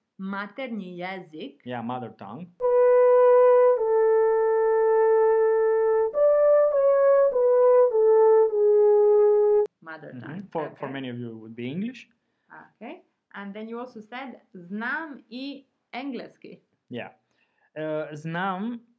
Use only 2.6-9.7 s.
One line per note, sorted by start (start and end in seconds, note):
2.60 3.77 B4
3.77 6.12 A4
6.13 6.71 D5
6.71 7.30 C#5
7.32 7.90 B4
7.90 8.49 A4
8.49 9.66 G#4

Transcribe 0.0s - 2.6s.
materni jezik. Yeah, mother tongue.